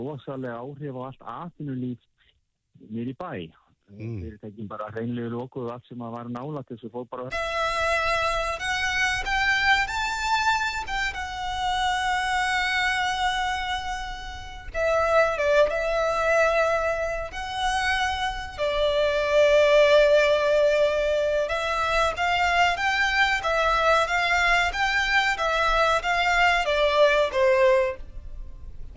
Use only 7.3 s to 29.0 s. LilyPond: \new Staff \with { instrumentName = "violin" } { \time 4/4 \tempo 4 = 93 e''2 fis''4 g''4 | a''4. g''8 fis''2~ | fis''2.~ fis''8 e''8~ | e''8 d''8 e''2~ e''8 fis''8~ |
fis''4. d''2~ d''8~ | d''2 e''4 f''4 | g''4 e''4 f''4 g''4 | e''4 f''4 d''4 c''4 | }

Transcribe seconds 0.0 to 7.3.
rosalega áhrif á allt aðfinulíf nýri bæ. Mm. Þeir tekjum bara reynlegu lókuðu allt sem að var nálat þessu fór bara